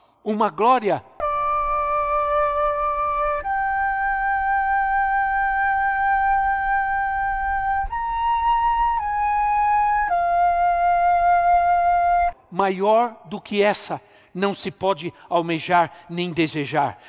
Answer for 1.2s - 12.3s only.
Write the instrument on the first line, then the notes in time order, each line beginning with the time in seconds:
flute
1.20 D5
3.42 G5
7.89 A#5
8.99 G#5
10.09 F5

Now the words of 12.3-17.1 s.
maior do que essa não se pode almejar nem desejar.